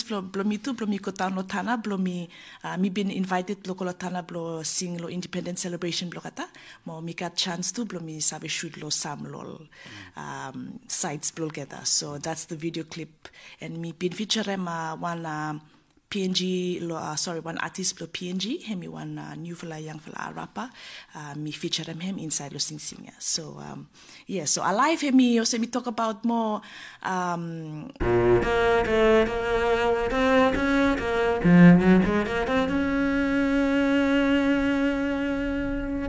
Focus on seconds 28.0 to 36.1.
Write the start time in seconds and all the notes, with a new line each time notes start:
28.02 A#2
28.42 A#3
28.86 A3
29.26 A#3
30.10 C4
30.55 C#4
30.98 A#3
31.44 F3
31.79 F#3
32.05 G#3
32.26 A#3
32.47 C4
32.68 C#4